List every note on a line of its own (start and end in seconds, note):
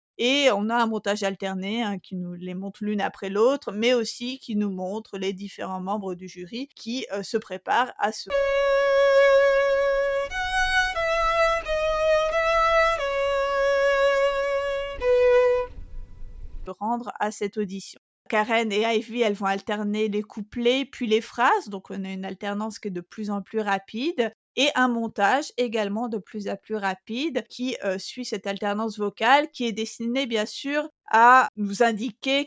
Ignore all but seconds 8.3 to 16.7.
8.30 10.29 C#5
10.29 10.94 F#5
10.94 11.61 E5
11.65 12.31 D#5
12.31 12.98 E5
12.98 14.98 C#5
15.00 15.67 B4